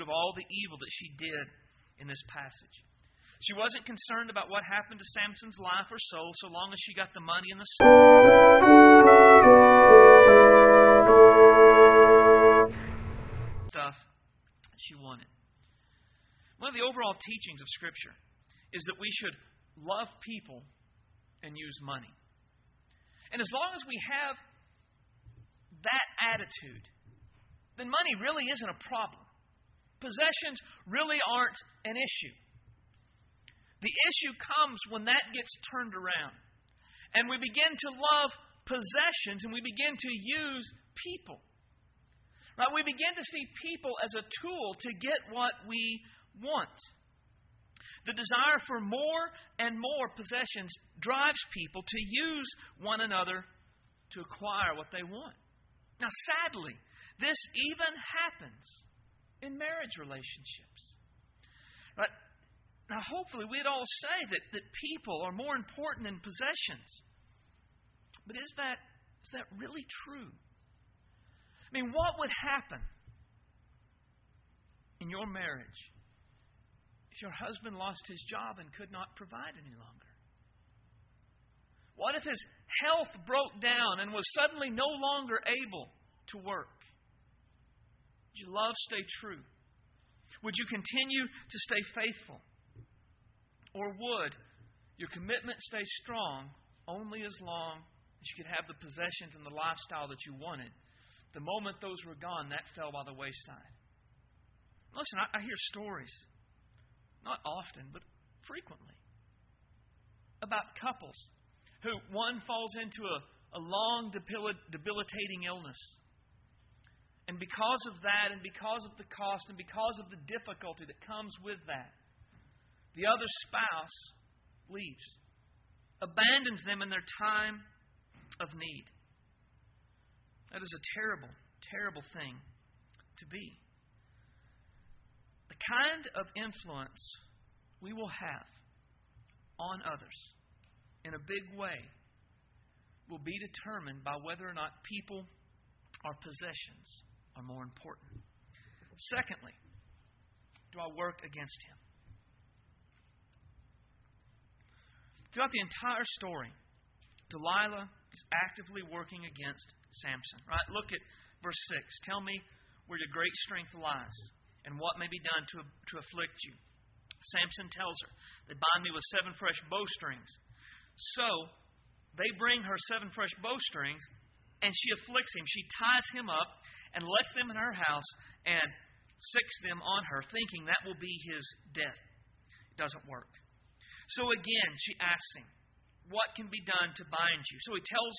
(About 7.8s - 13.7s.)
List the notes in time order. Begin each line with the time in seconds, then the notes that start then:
7.80 B3 D4 B4 G5
8.23 C#4 E4
8.60 D4 F#4 A4 F#5
9.01 C#4 E5
9.41 B3 B4 D5
9.88 A3
10.25 G#3 E4
11.05 A3 A4 C#5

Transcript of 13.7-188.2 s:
stuff she wanted. One of the overall teachings of Scripture is that we should love people and use money. And as long as we have that attitude, then money really isn't a problem. Possessions really aren't an issue. The issue comes when that gets turned around. And we begin to love possessions and we begin to use people. Right? We begin to see people as a tool to get what we want. The desire for more and more possessions drives people to use one another to acquire what they want. Now, sadly, this even happens in marriage relationships. But now, hopefully, we'd all say that, that people are more important than possessions. But is that, is that really true? I mean, what would happen in your marriage if your husband lost his job and could not provide any longer? What if his health broke down and was suddenly no longer able to work? Would your love stay true? Would you continue to stay faithful? Or would your commitment stay strong only as long as you could have the possessions and the lifestyle that you wanted? The moment those were gone, that fell by the wayside. Listen, I, I hear stories not often, but frequently, about couples who one falls into a, a long, debilitating illness. And because of that, and because of the cost, and because of the difficulty that comes with that, the other spouse leaves, abandons them in their time of need. That is a terrible, terrible thing to be. Kind of influence we will have on others in a big way will be determined by whether or not people or possessions are more important. Secondly, do I work against him? Throughout the entire story, Delilah is actively working against Samson. Right? Look at verse 6. Tell me where your great strength lies and what may be done to, to afflict you. Samson tells her, They bind me with seven fresh bowstrings. So they bring her seven fresh bowstrings, and she afflicts him. She ties him up and lets them in her house and six them on her, thinking that will be his death. It doesn't work. So again, she asks him, What can be done to bind you? So he tells